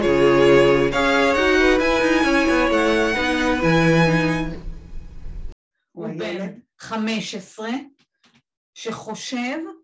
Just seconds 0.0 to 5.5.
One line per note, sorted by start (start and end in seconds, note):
0.00 0.93 C#3
0.00 0.90 F4
0.00 0.91 G#4
0.00 0.90 C#5
0.91 1.34 C#4
0.91 1.38 G#4
0.91 1.58 C#5
0.91 1.33 F5
1.33 1.79 D#4
1.33 1.80 F#4
1.33 1.78 F#5
1.59 2.24 B4
1.79 2.01 E4
1.79 3.14 E4
1.79 2.69 G#5
2.01 2.23 D#4
2.23 2.46 C#4
2.23 3.13 C#5
2.48 2.70 B3
2.70 3.14 A3
2.70 3.61 F#5
3.13 3.62 B3
3.13 3.59 D#4
3.13 4.48 B4
3.60 4.52 E3
3.60 4.05 E4
3.60 4.52 G#5
4.05 4.49 D#4